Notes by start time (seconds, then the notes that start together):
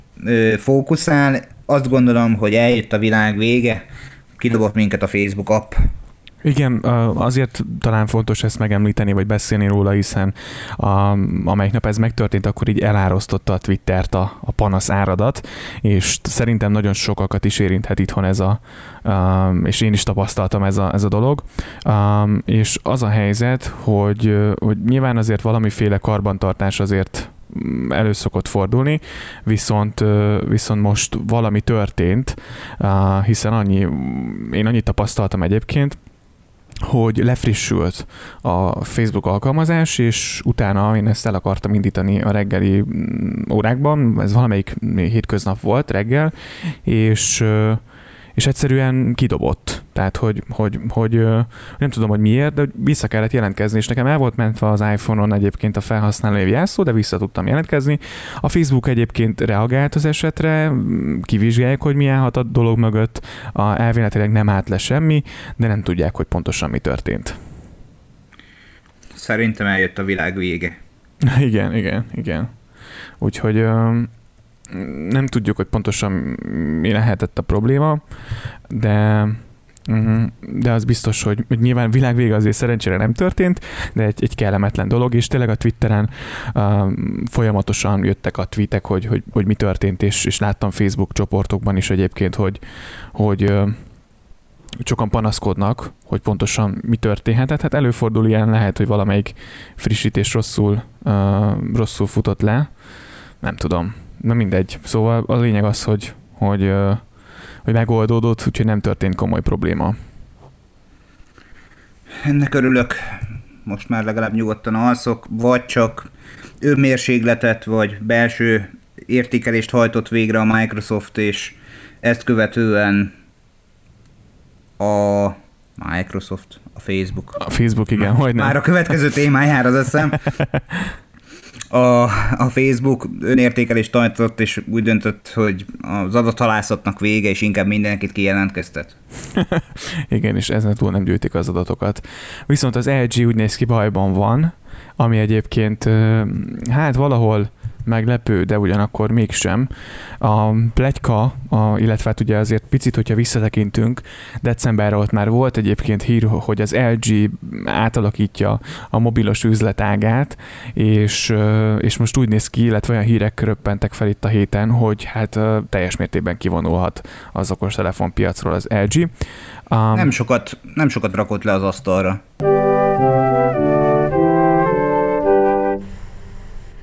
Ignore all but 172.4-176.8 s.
172.40 G3 B3 G4 D5
172.96 C3 C4 E5
173.28 B3
173.50 D3 A3 F#4 D5
174.09 E3 E4 G4 C5
174.65 F#3 D4 A4
175.22 G3 G4 B4